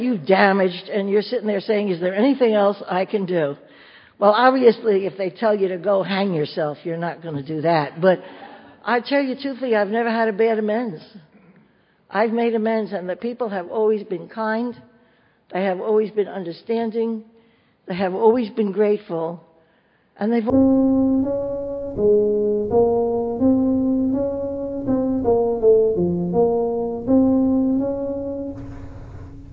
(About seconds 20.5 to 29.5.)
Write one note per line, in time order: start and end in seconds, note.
20.50 21.22 C4
21.22 21.95 C#4
21.96 22.69 G#3
22.70 23.39 A#3
23.39 24.12 C4
24.13 24.86 C#4
24.87 25.23 C4
25.24 25.60 A#3
25.60 25.95 A3
25.95 26.32 F3
26.32 27.06 A#3
27.07 27.78 C4
27.78 28.51 C#4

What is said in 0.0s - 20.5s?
you've damaged and you're sitting there saying, is there anything else I can do? Well, obviously, if they tell you to go hang yourself, you're not going to do that. But I tell you truthfully, I've never had a bad amends. I've made amends and the people have always been kind. They have always been understanding. They have always been grateful. And they've